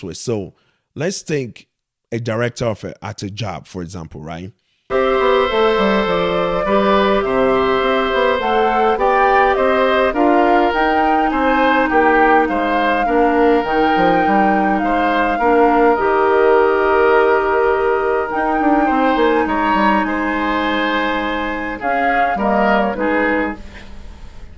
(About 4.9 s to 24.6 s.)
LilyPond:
<<
  \new Staff \with { instrumentName = "flute" } { \time 4/4 \tempo 4 = 103 e''2 d''2 | e''2 fis''4 g''4 | dis''4 f''4 g''4 gis''4 | g''4 f''2 g''4~ |
g''4 f''2 dis''4~ | dis''2. g''4~ | g''8 gis''8 ais''4 gis''2~ | gis''4 f''4 dis''8. cis''16 b'4 | }
  \new Staff \with { instrumentName = "oboe" } { \time 4/4 c''2. b'4 | c''2. d''4 | c''4 ais'2 c''4 | g'4 c''4 ais'2~ |
ais'4 c''4 ais'2~ | ais'1 | c''4 cis''4 c''2~ | c''4 gis'4 ais'4 gis'4 | }
  \new Staff \with { instrumentName = "clarinet" } { \time 4/4 g'4 a'2 g'4~ | g'2 a'4 g'4~ | g'4 f'4 dis'2~ | dis'2 d'4 dis'4~ |
dis'2 d'4 g'4~ | g'2. dis'4~ | dis'1~ | dis'4 cis'4 ais4 dis'4 | }
  \new Staff \with { instrumentName = "bassoon" } { \time 4/4 c'8 b8 a8 g8 f4 g4 | c4 c'8 b8 a4 b4 | c'4 d'4 dis'4 c'4 | ais4 gis4 ais4 dis8 f8 |
g4 gis4 ais4 dis4~ | dis2. dis'8 d'8 | c'8 ais8 gis8 g8 gis2~ | gis4 cis'4 g4 gis4 | }
>>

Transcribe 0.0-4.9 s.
way. So let's take a director of a, at a job, for example, right?